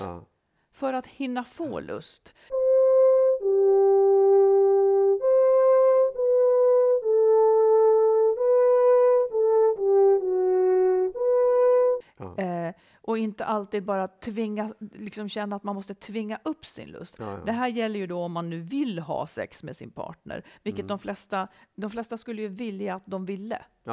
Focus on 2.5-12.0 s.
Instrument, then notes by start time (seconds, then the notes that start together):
horn
2.50 C5
3.40 G4
5.20 C5
6.14 B4
7.02 A4
8.36 B4
9.30 A4
9.76 G4
10.19 F#4
11.14 B4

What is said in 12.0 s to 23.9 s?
Ja. Eh, och inte alltid bara tvinga, liksom känna att man måste tvinga upp sin lust. Ja, ja. Det här gäller ju då om man nu vill ha sex med sin partner, vilket Mm. de, flesta, de flesta skulle ju vilja att de ville.